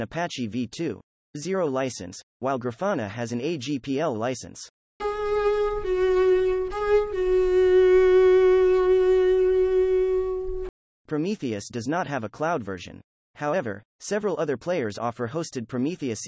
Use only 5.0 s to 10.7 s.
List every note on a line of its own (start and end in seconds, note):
5.00 5.84 G#4
5.84 6.68 F#4
6.71 7.12 G#4
7.12 10.69 F#4